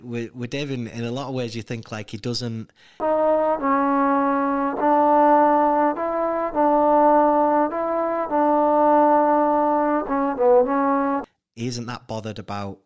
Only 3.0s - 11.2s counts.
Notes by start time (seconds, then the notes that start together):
3.00 D#4
3.59 C#4
4.79 D4
5.95 E4
6.53 D4
7.70 E4
8.29 D4
10.08 C#4
10.36 B3
10.64 C#4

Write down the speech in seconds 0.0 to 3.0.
with with Devin, in a lot of ways, you think like he doesn't,